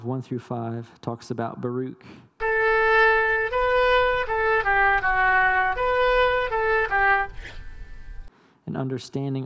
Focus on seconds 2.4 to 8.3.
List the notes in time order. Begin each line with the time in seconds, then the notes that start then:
2.40 A4
3.51 B4
4.27 A4
4.64 G4
5.01 F#4
5.76 B4
6.50 A4
6.89 G4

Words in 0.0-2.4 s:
1 through 5, talks about Baruch